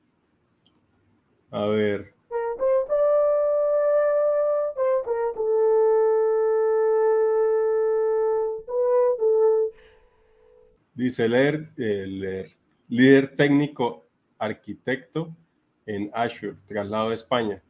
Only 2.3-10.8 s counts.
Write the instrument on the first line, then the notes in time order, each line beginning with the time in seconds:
horn
2.30 A#4
2.59 C5
2.88 D5
4.76 C5
5.06 A#4
5.36 A4
8.67 B4
9.18 A4